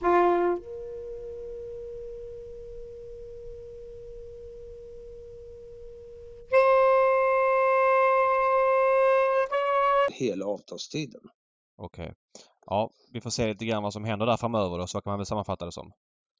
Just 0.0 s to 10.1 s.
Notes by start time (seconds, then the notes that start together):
0.01 F4
0.58 A#4
6.51 C5
9.49 C#5